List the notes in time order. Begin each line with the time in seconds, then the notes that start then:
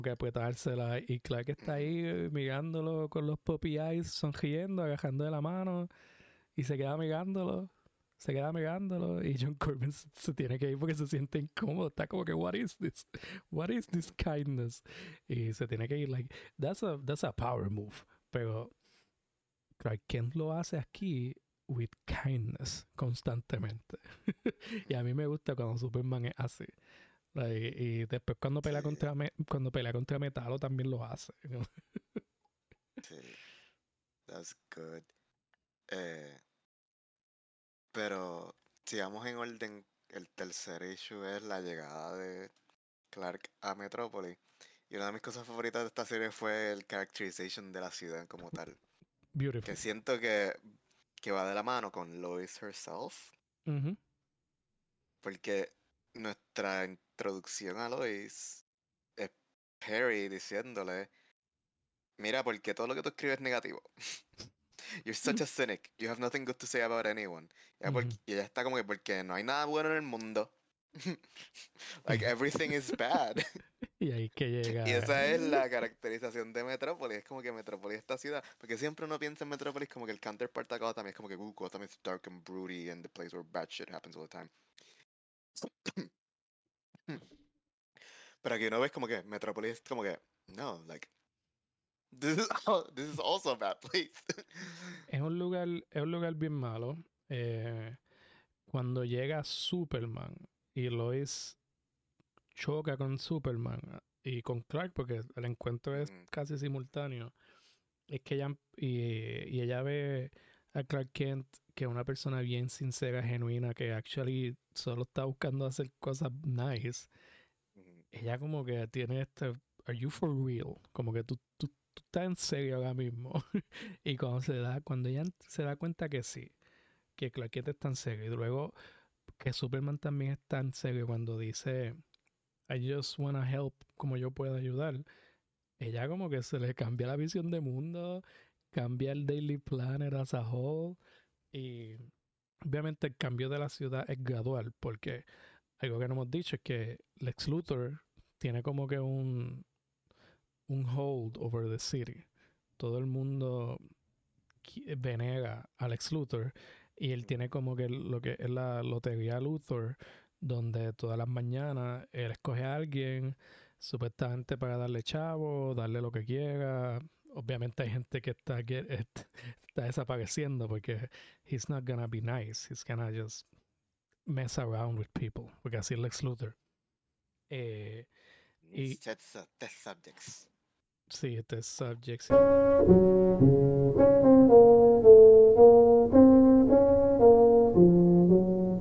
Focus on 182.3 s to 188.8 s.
182.30 C#4
182.87 F#3
183.40 C#3
183.97 C#4
184.22 C4
184.48 A#3
185.02 A3
185.56 A#3
186.12 C4
186.69 C#4
187.19 A#3
187.75 F3
188.28 F#3